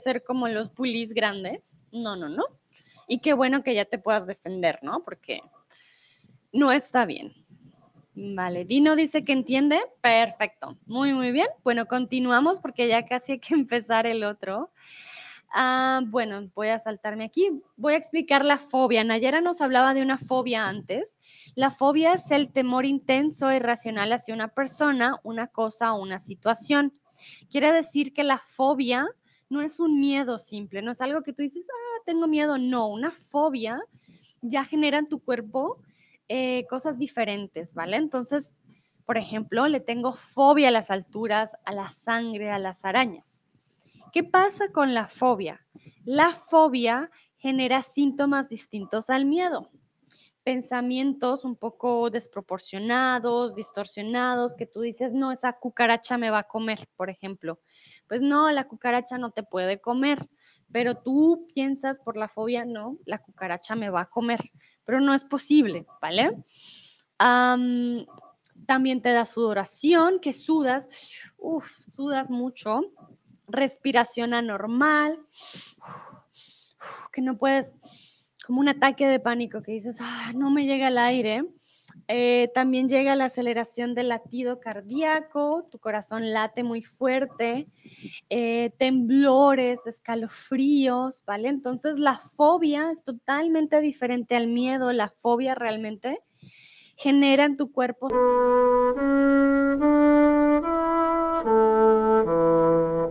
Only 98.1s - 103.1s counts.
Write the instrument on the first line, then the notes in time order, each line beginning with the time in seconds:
bassoon
98.10 B3
98.94 C#4
99.79 D4
100.62 E4
101.44 A3
102.24 E3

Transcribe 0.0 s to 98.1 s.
ser como los pulis grandes. No, no, no. Y qué bueno que ya te puedas defender, ¿no? Porque no está bien. Vale, Dino dice que entiende. Perfecto. Muy, muy bien. Bueno, continuamos porque ya casi hay que empezar el otro. Ah, bueno, voy a saltarme aquí. Voy a explicar la fobia. Nayera nos hablaba de una fobia antes. La fobia es el temor intenso e irracional hacia una persona, una cosa o una situación. Quiere decir que la fobia no es un miedo simple, no es algo que tú dices, ah, tengo miedo. No, una fobia ya genera en tu cuerpo eh, cosas diferentes, ¿vale? Entonces, por ejemplo, le tengo fobia a las alturas, a la sangre, a las arañas. ¿Qué pasa con la fobia? La fobia genera síntomas distintos al miedo. Pensamientos un poco desproporcionados, distorsionados, que tú dices, no, esa cucaracha me va a comer, por ejemplo. Pues no, la cucaracha no te puede comer, pero tú piensas por la fobia, no, la cucaracha me va a comer, pero no es posible, ¿vale? también te da sudoración, que sudas, uff, sudas mucho, respiración anormal, que no puedes, como un ataque de pánico, que dices, ah, no me llega el aire. Eh, también llega la aceleración del latido cardíaco, tu corazón late muy fuerte, eh, temblores, escalofríos, ¿vale? Entonces la fobia es totalmente diferente al miedo, la fobia realmente genera en tu cuerpo